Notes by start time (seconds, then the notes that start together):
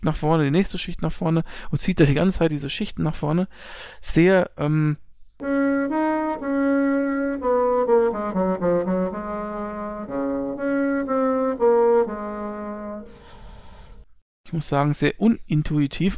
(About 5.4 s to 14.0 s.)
5.40 C#4
5.89 D#4
6.40 C#4
7.41 B3
7.86 A#3
8.12 G#3
8.33 F#3
8.60 F3
8.85 F#3
9.11 G#3
10.07 C#3
10.56 C#4
11.06 C4
11.59 A#3
12.05 G#3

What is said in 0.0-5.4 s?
nach vorne, die nächste Schicht nach vorne und zieht da die ganze Zeit diese Schichten nach vorne. Sehr ähm,